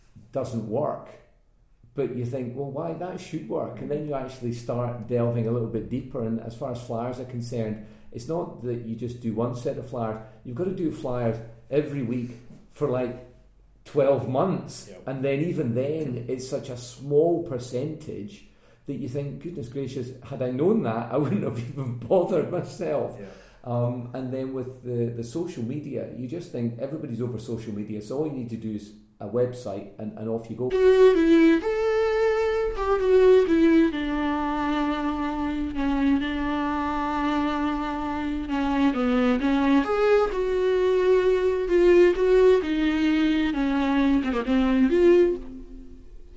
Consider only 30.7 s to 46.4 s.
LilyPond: \new Staff \with { instrumentName = "viola" } { \time 4/4 \tempo 4 = 131 fis'4 e'4 a'2~ | a'8 g'8 fis'4 e'4 d'4~ | d'2. cis'4 | d'1~ |
d'4 cis'4 b4 cis'4 | gis'4 fis'2. | f'4 fis'4 dis'2 | cis'4. c'16 ais16 c'4 f'4 | }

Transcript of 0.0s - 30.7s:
doesn't work. But you think, well, why that should work, and then you actually start delving a little bit deeper. And as far as flyers are concerned, it's not that you just do one set of flyers. You've got to do flyers every week for like 12 months. Yep. And then, even then, it's such a small percentage that you think, goodness gracious, had I known that, I wouldn't have even bothered myself. yeah. Um, and then with the, the social media, you just think everybody's over social media, so all you need to do is a website and, and off you go.